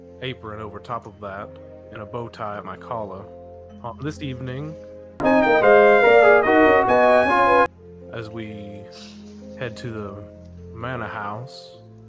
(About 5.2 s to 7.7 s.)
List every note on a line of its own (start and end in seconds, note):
5.20 5.43 C4
5.20 5.61 D#4
5.20 6.02 D#5
5.20 5.42 G#5
5.42 5.61 A#3
5.42 5.62 G5
5.61 6.02 G#3
5.61 6.02 C5
5.61 6.42 F5
6.02 6.44 A#3
6.02 6.22 A#4
6.02 6.44 D5
6.22 6.43 G#4
6.42 6.65 D#4
6.42 7.27 F#4
6.42 6.85 A#4
6.42 6.83 D#5
6.65 6.85 C#4
6.87 7.24 B3
6.87 7.27 D#5
6.87 7.66 G#5
7.24 7.65 C#4
7.24 7.66 F4
7.24 7.46 C#5
7.46 7.66 B4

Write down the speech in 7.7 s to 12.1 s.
as we head to the manor house.